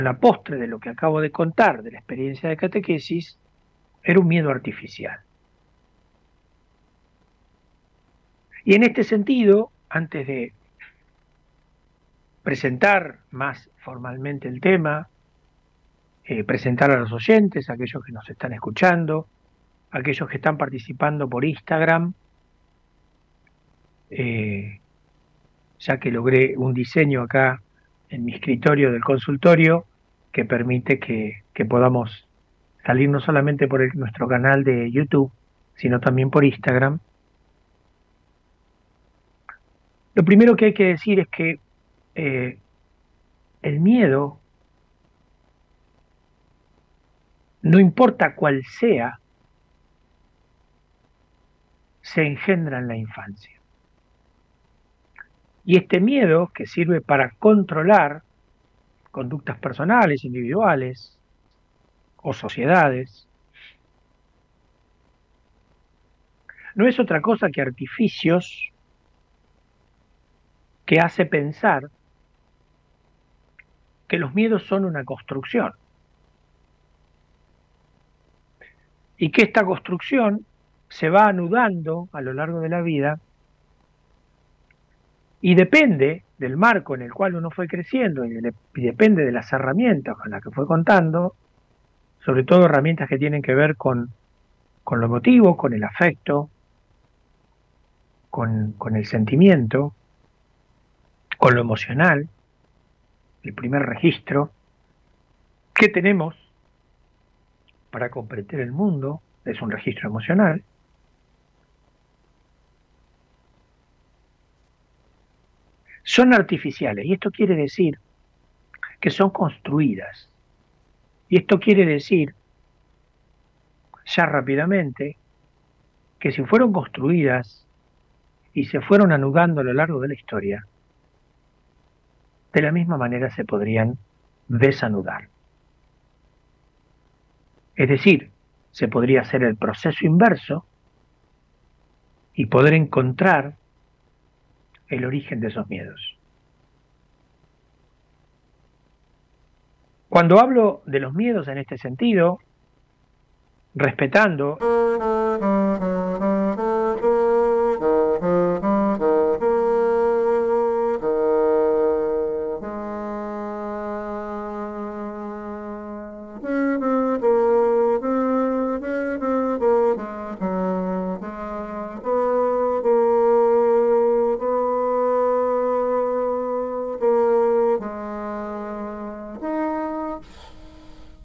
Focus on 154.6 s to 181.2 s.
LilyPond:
\new Staff \with { instrumentName = "bassoon" } { \time 4/4 \tempo 4 = 75 ais8 a8 g8 fis8 g8 a8 ais4 | dis8 f8 g8 dis8 ais2 | dis2 gis2~ | gis2~ gis8. cis'8 c'8 ais16~ |
ais8. c'4 cis'8 c'8 ais8 gis8 fis16~ | fis8. gis4 b4 ais4~ ais16~ | ais8. b2.~ b16 | ais4 gis2 dis'4 | }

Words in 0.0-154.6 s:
la postre de lo que acabo de contar de la experiencia de catequesis, era un miedo artificial. Y en este sentido, antes de presentar más formalmente el tema, eh, presentar a los oyentes, a aquellos que nos están escuchando, a aquellos que están participando por Instagram, eh, ya que logré un diseño acá en mi escritorio del consultorio que permite que, que podamos salir no solamente por nuestro canal de YouTube, sino también por Instagram Lo primero que hay que decir es que eh, el miedo, no importa cuál sea, se engendra en la infancia. Y este miedo, que sirve para controlar conductas personales, individuales o sociedades, no es otra cosa que artificios que hace pensar que los miedos son una construcción. Y que esta construcción se va anudando a lo largo de la vida y depende del marco en el cual uno fue creciendo y, de- y depende de las herramientas con las que fue contando, sobre todo herramientas que tienen que ver con, con lo emotivo, con el afecto, con, con el sentimiento, con lo emocional, el primer registro que tenemos para comprender el mundo es un registro emocional. Son artificiales y esto quiere decir que son construidas. Y esto quiere decir, ya rápidamente, que si fueron construidas y se fueron anudando a lo largo de la historia, de la misma manera se podrían desanudar. Es decir, se podría hacer el proceso inverso y poder encontrar el origen de esos miedos. Cuando hablo de los miedos en este sentido, respetando